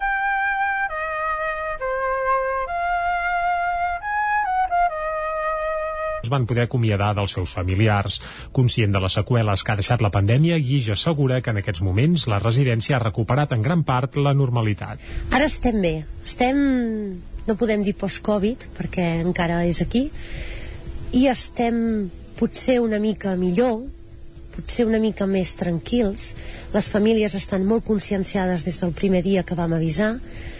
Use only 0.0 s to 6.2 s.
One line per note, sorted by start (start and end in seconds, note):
0.00 0.88 G5
0.88 1.77 D#5
1.79 2.66 C5
2.66 4.00 F5
4.01 4.44 G#5
4.44 4.66 F#5
4.69 4.88 F5
4.88 6.22 D#5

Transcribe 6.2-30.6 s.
es van poder acomiadar dels seus familiars. Conscient de les seqüeles que ha deixat la pandèmia, Guix assegura que en aquests moments la residència ha recuperat en gran part la normalitat. Ara estem bé, estem, no podem dir post-Covid, perquè encara és aquí, i estem potser una mica millor, potser una mica més tranquils. Les famílies estan molt conscienciades des del primer dia que vam avisar